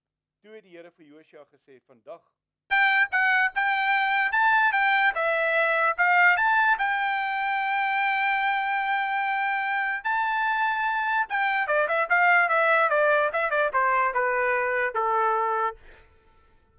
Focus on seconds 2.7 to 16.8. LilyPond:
\new Staff \with { instrumentName = "trumpet" } { \time 4/4 \tempo 4 = 147 g''4 fis''4 g''2 | a''4 g''4 e''2 | f''4 a''4 g''2~ | g''1~ |
g''2 a''2~ | a''4 g''4 d''8 e''8 f''4 | e''4 d''4 e''8 d''8 c''4 | b'2 a'2 | }